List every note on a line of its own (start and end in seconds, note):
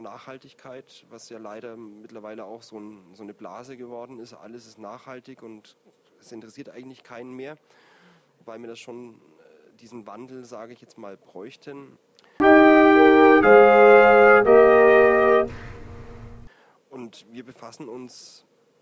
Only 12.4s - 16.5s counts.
12.40 13.42 D#4
12.40 13.42 G4
12.40 12.94 D#5
12.40 13.42 G5
12.96 13.43 A#4
13.42 14.44 G#3
13.42 14.44 G#4
13.42 14.45 C5
13.42 14.43 F5
14.44 15.46 A#3
14.44 15.46 G4
14.44 15.47 A#4
14.44 15.47 D#5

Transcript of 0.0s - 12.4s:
Nachhaltigkeit, was ja leider mittlerweile auch so, ein, so, eine Blase geworden ist. Alles ist nachhaltig und es interessiert eigentlich keinen mehr weil wir das schon äh, diesen Wandel, sage ich jetzt mal, bräuchten.